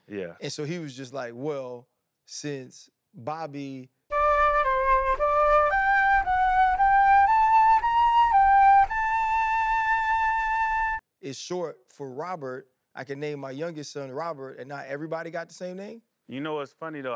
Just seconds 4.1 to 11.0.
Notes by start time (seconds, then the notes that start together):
4.10 D5
4.63 C5
5.18 D5
5.70 G5
6.24 F#5
6.77 G5
7.26 A5
7.81 A#5
8.32 G5
8.88 A5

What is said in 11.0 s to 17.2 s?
is short for Robert, I can name my youngest son Robert, and not everybody got the same name. You know what's funny though?